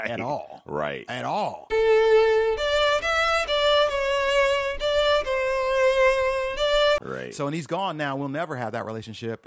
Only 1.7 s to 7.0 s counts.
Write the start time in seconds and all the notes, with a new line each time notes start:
1.70 A4
2.57 D5
3.01 E5
3.47 D5
3.89 C#5
4.80 D5
5.24 C5
6.56 D5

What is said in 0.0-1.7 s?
at all. Right. At all.